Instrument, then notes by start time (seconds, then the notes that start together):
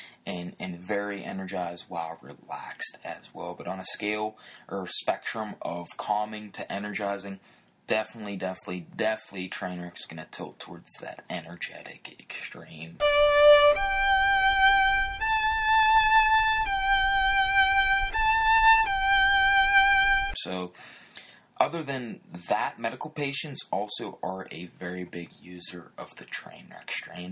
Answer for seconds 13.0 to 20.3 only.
violin
13.00 D5
13.75 G5
15.20 A5
16.65 G5
18.13 A5
18.86 G5